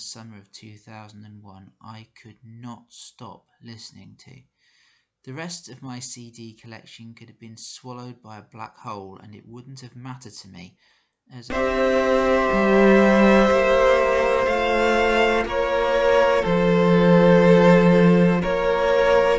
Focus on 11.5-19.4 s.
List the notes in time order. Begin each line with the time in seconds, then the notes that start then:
11.50 C4 G4 C5 E5
12.51 G3
13.50 A#3
14.45 A3 F4 F5
15.45 A#3 A#4 C#5
16.41 F3 A4 C5
18.41 A#3 A#4 C#5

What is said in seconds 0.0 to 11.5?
summer of 2001 I could not stop listening to. The rest of my CD collection could have been swallowed by a black hole and it wouldn't have mattered to me, as